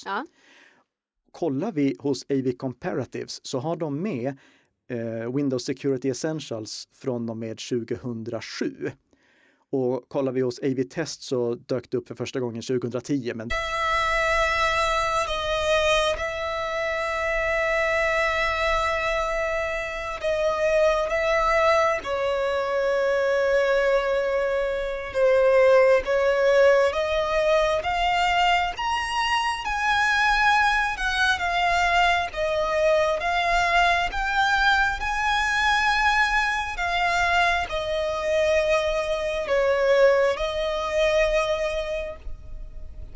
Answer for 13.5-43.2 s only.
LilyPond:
\new Staff \with { instrumentName = "violin" } { \time 4/4 \tempo 4 = 67 e''2 dis''4 e''4~ | e''2.~ e''8 dis''8~ | dis''8 e''4 cis''2~ cis''8~ | cis''4 c''4 cis''4 dis''4 |
f''4 ais''4 gis''4. fis''8 | f''4 dis''4 f''4 g''4 | gis''2 f''4 dis''4~ | dis''4 cis''4 dis''2 | }